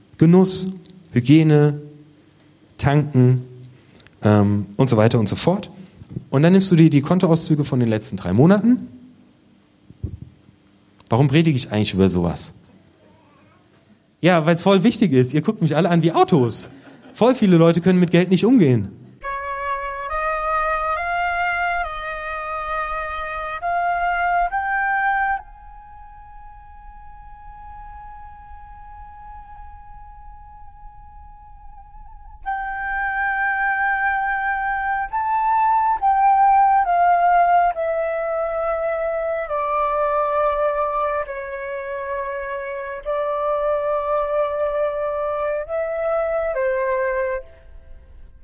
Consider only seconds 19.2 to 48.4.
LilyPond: \new Staff \with { instrumentName = "flute" } { \time 4/4 \tempo 4 = 68 cis''4 dis''4 f''4 dis''4~ | dis''4 f''4 g''4 gis''4~ | gis''1~ | gis''2. g''4~ |
g''2 a''4 g''4 | f''4 e''2 d''4~ | d''4 cis''2 d''4~ | d''2 e''4 c''4 | }